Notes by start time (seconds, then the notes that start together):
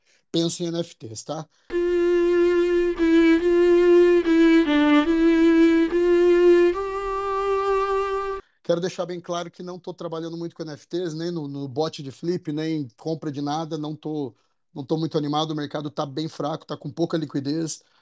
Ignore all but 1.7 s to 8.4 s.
1.70 F4
2.98 E4
3.39 F4
4.25 E4
4.65 D4
5.05 E4
5.91 F4
6.73 G4